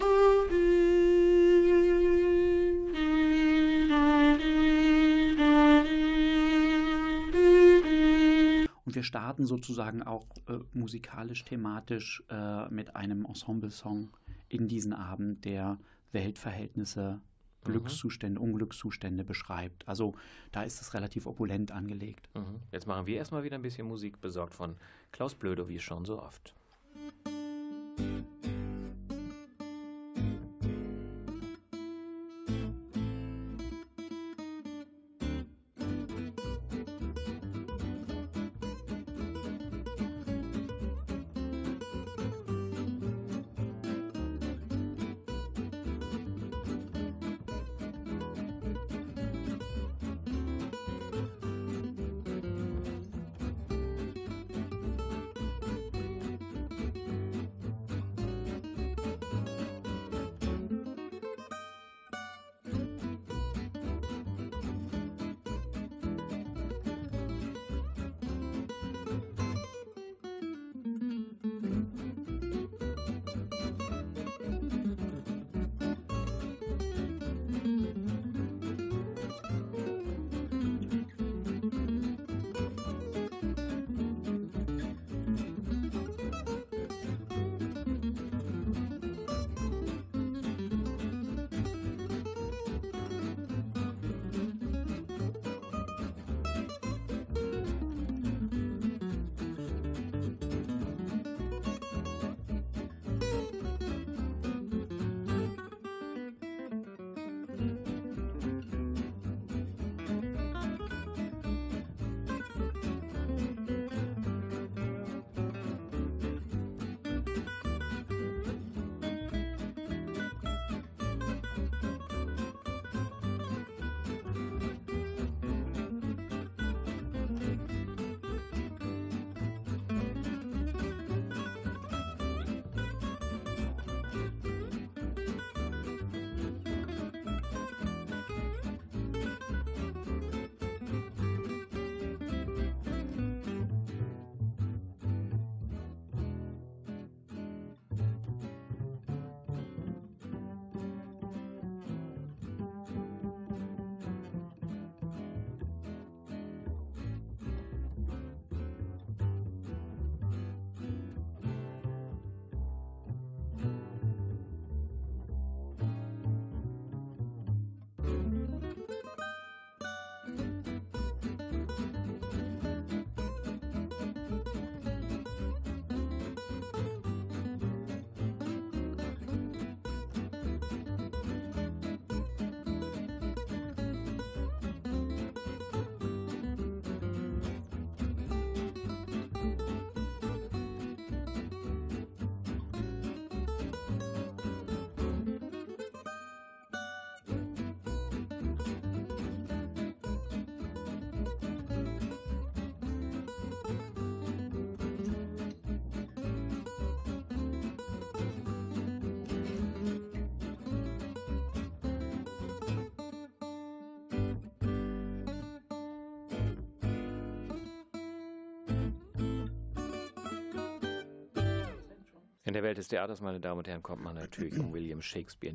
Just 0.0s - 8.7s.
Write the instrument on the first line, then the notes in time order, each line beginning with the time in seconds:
viola
0.00 G4
0.49 F4
2.93 D#4
3.89 D4
4.38 D#4
5.37 D4
5.84 D#4
7.33 F4
7.84 D#4